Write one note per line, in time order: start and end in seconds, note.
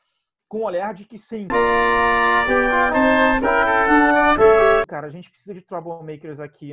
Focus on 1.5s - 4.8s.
1.50 2.46 A#3
1.50 2.45 F4
1.50 2.93 D5
1.50 2.47 A#5
2.46 2.94 B3
2.46 2.70 G4
2.46 2.93 G5
2.71 2.89 F4
2.89 3.41 C4
2.89 3.37 D#4
2.89 3.40 C5
2.89 3.40 A5
3.41 3.88 C#4
3.41 3.88 E4
3.41 3.65 A#4
3.41 3.86 G5
3.65 4.13 A4
3.86 4.35 D4
3.86 4.36 D4
3.86 4.34 F#5
4.14 4.38 D5
4.37 4.84 A3
4.37 4.58 A4
4.37 4.84 C#5
4.37 4.84 E5
4.58 4.82 G4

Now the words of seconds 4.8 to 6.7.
cara, a gente precisa de troublemakers aqui,